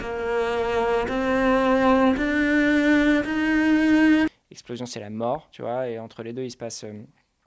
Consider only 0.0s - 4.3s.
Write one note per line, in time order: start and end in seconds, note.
0.00 1.07 A#3
1.08 2.15 C4
2.17 3.24 D4
3.24 4.28 D#4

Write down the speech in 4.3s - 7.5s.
explosion, c'est la mort, tu vois, et entre les deux, il se passe, euh,